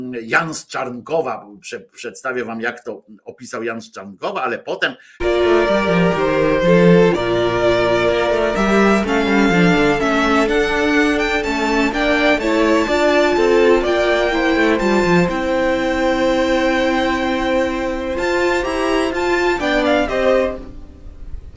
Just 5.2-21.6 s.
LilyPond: <<
  \new Staff \with { instrumentName = "violin" } { \time 4/4 \tempo 4 = 125 d''2 c''2 | d''2. e''4 | f''2 e''4 fis''4~ | fis''8 g''8 a''4 g''4 a''4~ |
a''2 g''2 | a''4 g''2.~ | g''2. a''4 | ais''4 a''4 g''8 f''8 dis''4 | }
  \new Staff \with { instrumentName = "violin" } { \time 4/4 ais'2. a'4 | ais'1 | a'1~ | a'2 d''4 cis''4 |
d''4 a'4 d''4 c''4~ | c''1~ | c''1~ | c''2 d''4 c''4 | }
  \new Staff \with { instrumentName = "viola" } { \time 4/4 f'4 g'2 f'4~ | f'2. g'4 | cis'4 d'4 cis'4 d'4~ | d'4 cis'4 d'4 e'4 |
f'2. e'4 | f'4 e'2.~ | e'2. f'4 | g'4 f'4 d'4 g'4 | }
  \new Staff \with { instrumentName = "cello" } { \time 4/4 ais8 a8 g8 f8 dis4 f4 | ais,2 ais8 a8 g4 | a8 g8 f8 d8 a4 d'4~ | d'4 a4 ais4 a4 |
d'4 c'4 ais4. a8 | g8 f8 c'2.~ | c'2. f'4 | e'4 f'4 b4 c'4 | }
>>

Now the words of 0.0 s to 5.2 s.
Jan z Czarnkowa, przedstawię wam jak to opisał Jan z Czarnkowa, ale potem